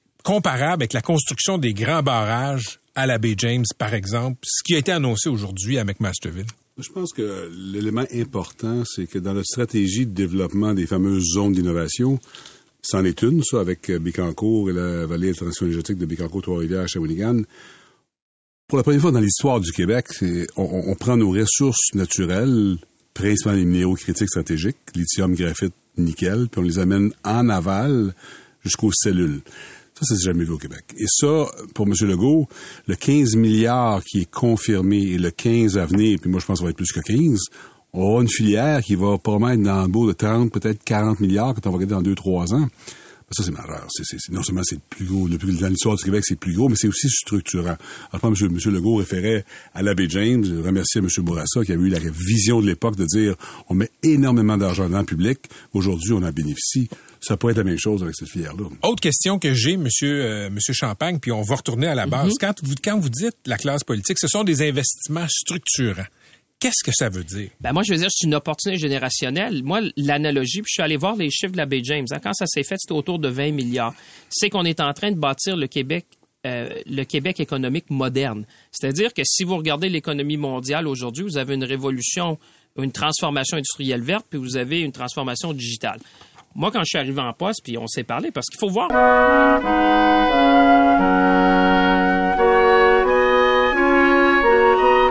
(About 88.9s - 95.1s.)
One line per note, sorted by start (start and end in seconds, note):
88.90 89.24 B3
88.90 89.59 B3
88.90 89.59 F#4
88.90 89.59 D#5
89.25 89.59 C#4
89.59 90.26 G#3
89.59 90.31 D#4
89.59 90.97 B4
89.59 90.30 F#5
90.26 90.95 C#3
90.26 92.36 C#4
90.26 90.99 F5
90.98 92.36 F#3
90.98 92.36 A#4
90.98 93.04 F#5
92.36 93.02 A#3
92.36 93.73 F#4
92.36 93.06 C#5
93.02 93.71 B3
93.02 93.76 D#5
93.02 94.42 G#5
93.71 94.40 C#4
93.71 94.42 F4
93.71 94.77 C#5
94.42 94.76 A#3
94.42 95.10 F#4
94.42 95.10 A#5
94.77 95.10 B3
94.77 95.10 D#5